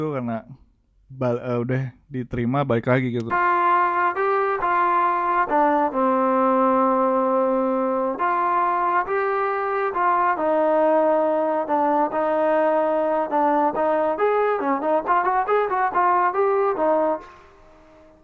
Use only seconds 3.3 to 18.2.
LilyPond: \new Staff \with { instrumentName = "trombone" } { \time 4/4 \tempo 4 = 138 f'2 g'4 f'4~ | f'4 d'4 c'2~ | c'2.~ c'16 f'8.~ | f'4~ f'16 g'2 f'8.~ |
f'16 dis'2. d'8.~ | d'16 dis'2~ dis'8. d'4 | dis'4 gis'4 cis'8 dis'8 f'8 fis'8 | gis'8 fis'8 f'4 g'4 dis'4 | }